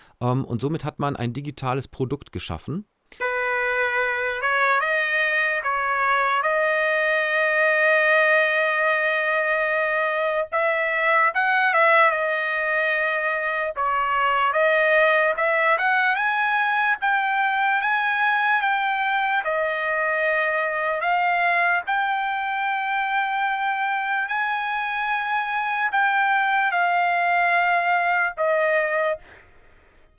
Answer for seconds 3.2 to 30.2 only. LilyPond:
\new Staff \with { instrumentName = "trumpet" } { \time 4/4 \tempo 4 = 74 b'4. cis''8 dis''4 cis''4 | dis''1~ | dis''4 e''4 fis''8 e''8 dis''4~ | dis''4 cis''4 dis''4 e''8 fis''8 |
gis''4 g''4 gis''4 g''4 | dis''2 f''4 g''4~ | g''2 gis''2 | g''4 f''2 dis''4 | }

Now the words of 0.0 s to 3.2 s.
ähm, und somit hat man ein digitales Produkt geschaffen.